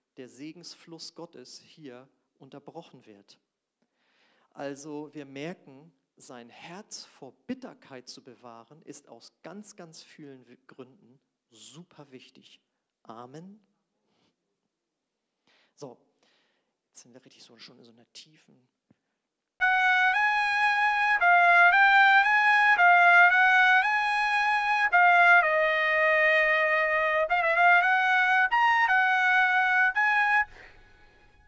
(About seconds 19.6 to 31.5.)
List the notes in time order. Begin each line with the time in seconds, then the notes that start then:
19.60 F#5
20.13 G#5
21.20 F5
21.71 G5
22.24 G#5
22.77 F5
23.30 F#5
23.82 G#5
24.91 F5
25.42 D#5
27.29 F5
27.42 E5
27.56 F5
27.82 F#5
28.50 A#5
28.88 F#5
29.94 G#5